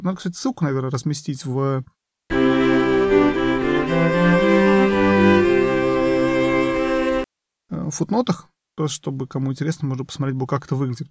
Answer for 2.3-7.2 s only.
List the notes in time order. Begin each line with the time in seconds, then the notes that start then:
2.30 C3 C4 E4 G4
2.82 G3
3.07 B2 D4
3.34 C3 C4 E4
3.61 D3 F4
3.86 E3 G4 C5
4.13 F3 D4
4.38 G3 E4
4.64 D4
4.75 C4
4.90 G2 D4 B4
5.16 F4
5.42 C3 C5
5.69 E4
6.75 C4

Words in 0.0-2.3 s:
Надо, кстати, ссылку, наверное, разместить в